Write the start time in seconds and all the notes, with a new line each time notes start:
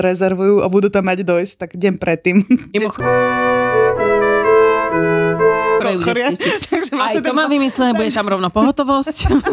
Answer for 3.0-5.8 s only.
3.00 B3 F#4 B4 D5
3.71 A3
3.96 G#3 E4 E5
4.20 D5
4.44 A3 A4 C5
4.90 E3 G#4 B4
5.36 A3 A4 C5